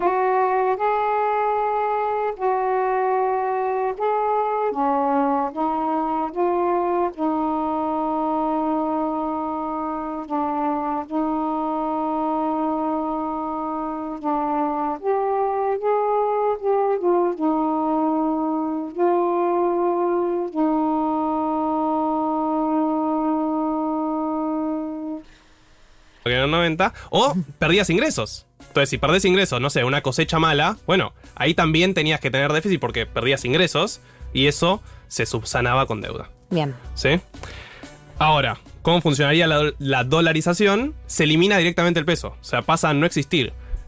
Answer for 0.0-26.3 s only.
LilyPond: \new Staff \with { instrumentName = "saxophone" } { \time 4/4 \tempo 4 = 76 fis'4 gis'2 fis'4~ | fis'4 gis'4 cis'4 dis'4 | f'4 dis'2.~ | dis'4 d'4 dis'2~ |
dis'2 d'4 g'4 | gis'4 g'8 f'8 dis'2 | f'2 dis'2~ | dis'1 | }